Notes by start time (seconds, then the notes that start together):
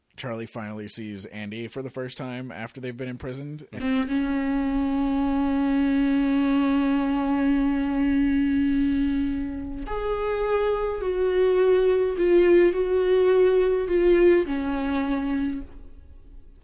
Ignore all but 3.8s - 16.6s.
3.80 C4
4.08 C#4
9.86 G#4
11.01 F#4
12.17 F4
12.72 F#4
13.87 F4
14.46 C#4